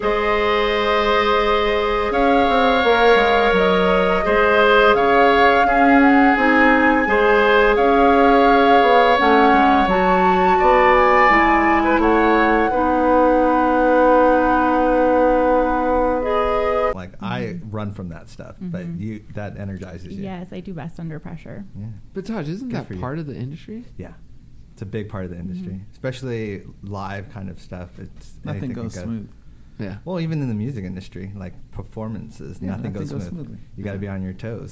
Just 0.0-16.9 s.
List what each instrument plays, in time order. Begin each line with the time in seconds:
0.00 bassoon G#3, clarinet G#4, oboe C5, flute D#5
2.10 bassoon C#4, oboe C#5, flute F5
2.49 bassoon C4
2.84 bassoon A#3, clarinet A#4
3.15 bassoon G#3
3.51 bassoon F#3, flute D#5
4.23 bassoon G#3, clarinet G#4, oboe C5
4.94 bassoon C#3, oboe C#5, flute F5
5.63 bassoon C#4, clarinet C#4, oboe G#4
6.00 flute F#5
6.36 bassoon C4, clarinet D#4, flute G#5
7.05 bassoon G#3, clarinet G#4, oboe C5
7.76 bassoon C#4, oboe C#5, flute F5
8.81 bassoon B3
9.17 bassoon A3, clarinet C#4, flute F#5
9.52 bassoon G#3
9.86 bassoon F#3, clarinet F#4, flute A5
10.59 bassoon B3, oboe D5
10.94 flute G#5
11.29 bassoon G#3, clarinet E4
11.84 oboe B4
11.97 bassoon A3, oboe C#5, flute F#5
12.70 bassoon B3, clarinet D#4, oboe B4
16.22 clarinet G#4, flute D#5